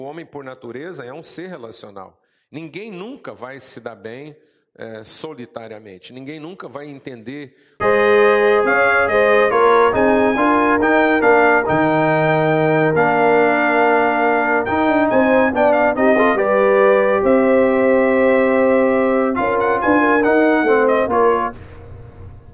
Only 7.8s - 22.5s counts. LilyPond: <<
  \new Staff \with { instrumentName = "trumpet" } { \time 4/4 \tempo 4 = 140 dis''2 f''4 dis''4 | cis''4 gis''2 g''4 | f''4 g''2. | f''1 |
g''4 gis''4 g''8 f''8 dis''4 | d''2 e''2~ | e''2. f''8 fis''8 | gis''4 fis''4. dis''8 cis''4 | }
  \new Staff \with { instrumentName = "horn" } { \time 4/4 c''2 cis''4 c''4 | ais'4 gis'4 ais'2~ | ais'1~ | ais'1~ |
ais'4 c''4 d''4 g'8 a'8 | b'2 c''2~ | c''2. ais'4 | b'8 ais'4. c''4 ais'4 | }
  \new Staff \with { instrumentName = "trombone" } { \time 4/4 gis'1 | f'4 dis'4 f'4 dis'4 | d'4 dis'2. | d'1 |
dis'2 d'4 dis'8 f'8 | g'1~ | g'2. f'4~ | f'4 dis'4 c'4 f'4 | }
  \new Staff \with { instrumentName = "tuba" } { \time 4/4 gis2 cis'4 gis4 | ais4 c'4 d'4 dis'4 | ais4 dis2. | ais1 |
dis'8 d'8 c'4 b4 c'4 | g2 c'2~ | c'2. cis'4 | d'4 dis'4 a4 ais4 | }
>>